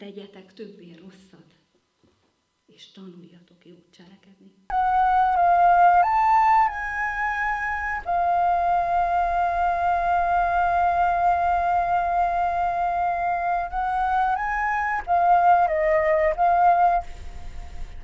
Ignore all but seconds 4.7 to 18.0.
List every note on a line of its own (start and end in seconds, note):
4.70 5.36 F#5
5.36 6.02 F5
6.02 6.68 A5
6.68 8.01 G#5
8.05 13.70 F5
13.70 14.35 F#5
14.35 15.02 G#5
15.06 15.67 F5
15.67 16.34 D#5
16.36 17.02 F5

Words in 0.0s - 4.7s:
tegyetek többé rosszat, és tanuljatok jót cselekedni.